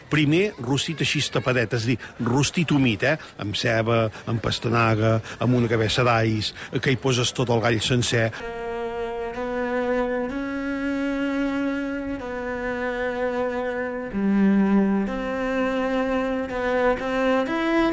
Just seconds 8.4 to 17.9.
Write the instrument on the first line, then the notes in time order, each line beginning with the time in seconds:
cello
8.40 A#3
9.34 B3
10.30 C#4
12.20 B3
14.12 G3
15.07 C4
16.49 B3
16.99 C4
17.46 E4